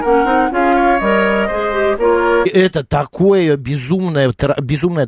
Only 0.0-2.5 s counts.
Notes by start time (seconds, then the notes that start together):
0.00 A#3 C#4 A#4 F#5
0.24 C4 D#4
0.50 C#4 F4 G#4 F5
0.75 C#5
0.99 G3 A#4 D#5
1.47 G#3 G#4 C5
1.72 G4
1.97 A#3 F4 A#4 C#5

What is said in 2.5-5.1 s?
это такое безумная, тра, безумная